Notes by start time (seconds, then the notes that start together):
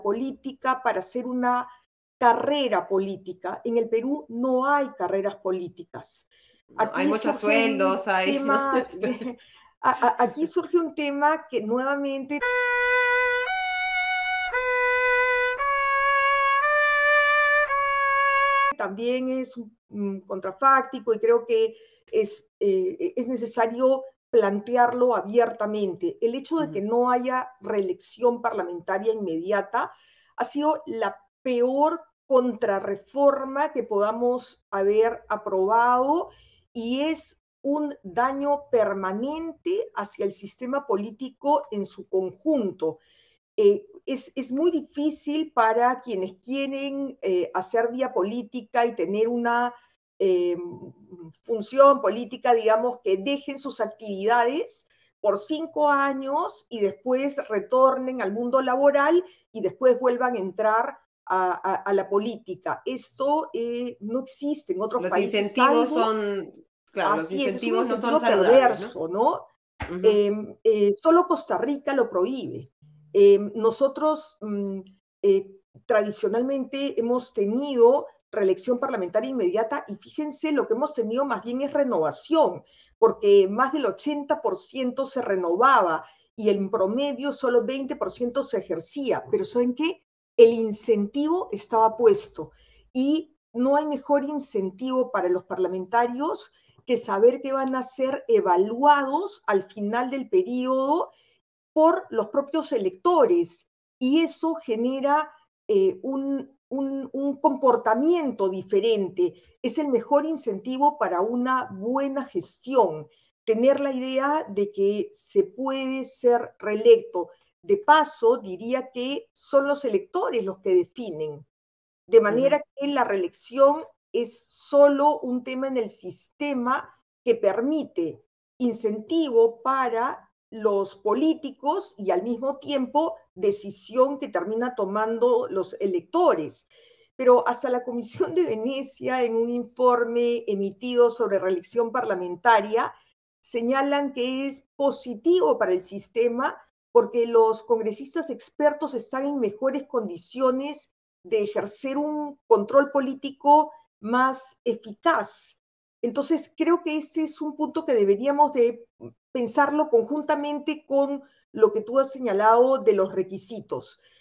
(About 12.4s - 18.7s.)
12.40 B4
13.45 F#5
14.52 B4
15.58 C#5
16.61 D5
17.68 C#5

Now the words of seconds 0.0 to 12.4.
política para hacer una carrera política. En el Perú no hay carreras políticas. hay muchos sueldos, hay... aquí surge un tema que nuevamente